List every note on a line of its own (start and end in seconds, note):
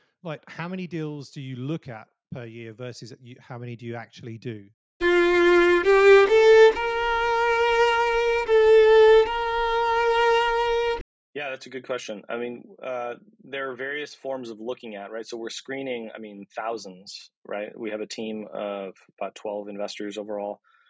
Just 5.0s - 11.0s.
5.00 5.84 F4
5.84 6.27 G4
6.29 6.71 A4
6.74 8.46 A#4
8.46 9.26 A4
9.26 10.97 A#4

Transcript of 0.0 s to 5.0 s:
Like, how many deals do you look at per year versus how many do you actually do?